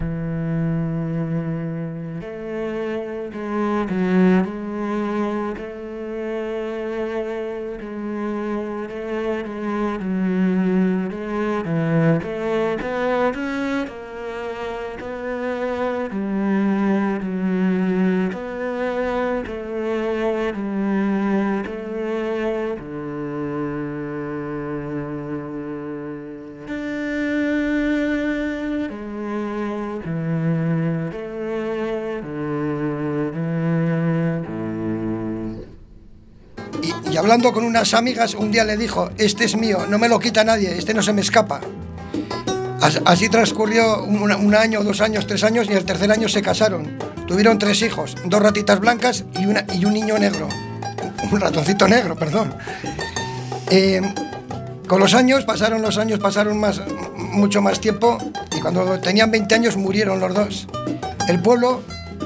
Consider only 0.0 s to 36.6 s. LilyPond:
\new Staff \with { instrumentName = "cello" } { \time 4/4 \tempo 4 = 54 e2 a4 gis8 fis8 | gis4 a2 gis4 | a8 gis8 fis4 gis8 e8 a8 b8 | cis'8 ais4 b4 g4 fis8~ |
fis8 b4 a4 g4 a8~ | a8 d2.~ d8 | d'2 gis4 e4 | a4 d4 e4 a,4 | }